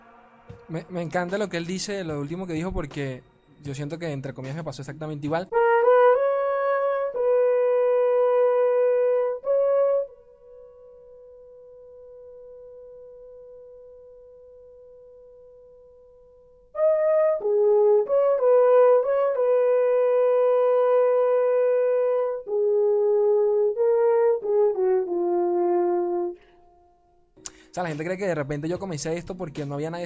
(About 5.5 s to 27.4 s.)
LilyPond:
\new Staff \with { instrumentName = "horn" } { \time 4/4 \tempo 4 = 92 ais'8 b'8 cis''4. b'4.~ | b'2 cis''4 b'4~ | b'1~ | b'1~ |
b'4~ b'16 dis''4 gis'4 cis''8 b'16~ | b'8. cis''8 b'2~ b'8.~ | b'2 gis'2 | ais'4 gis'8 fis'8 f'2 | }